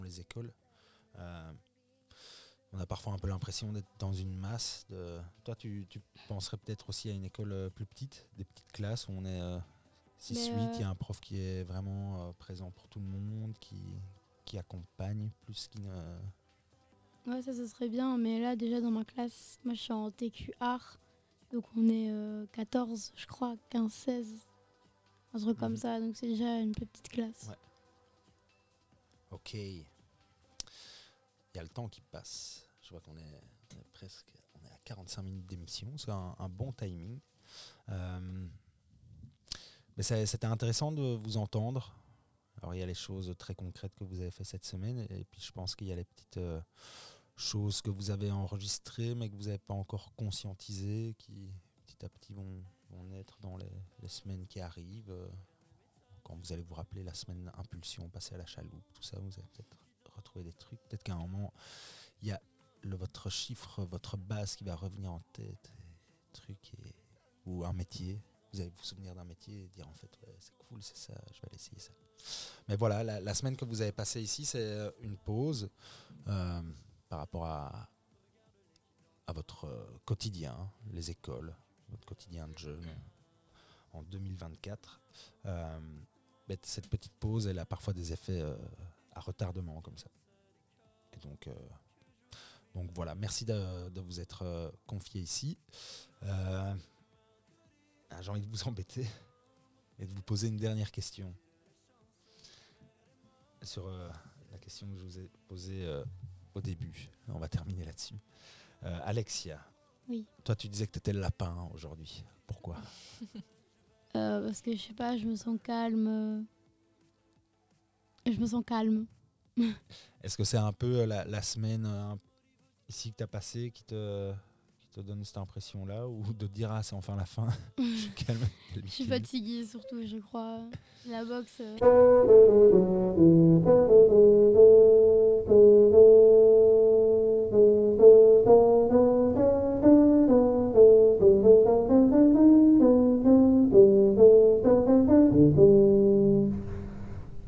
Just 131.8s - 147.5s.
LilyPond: \new Staff \with { instrumentName = "tuba" } { \time 4/4 \tempo 4 = 131 b4 a8 gis8 fis4 e4 | b8 a8 gis4 a2 | gis4 a2.~ | a8 gis4 a4 ais4 b8~ |
b8 cis'4 d'4 b4 a8~ | a8 g8 a8 ais8 c'8 d'8 dis'4 | b4 c'4 g4 a4 | b8 c'8 d'8 d8 g2 | }